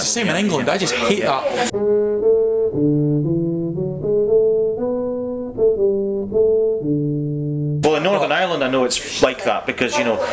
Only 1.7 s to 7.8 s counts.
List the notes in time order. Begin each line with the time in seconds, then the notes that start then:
1.72 G#3
2.21 A3
2.73 D3
3.24 E3
3.75 F#3
4.02 G#3
4.27 A3
4.77 B3
5.57 A3
5.77 G3
6.32 A3
6.81 D3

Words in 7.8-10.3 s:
Well, in Northern Ireland, I know it's like that because you know,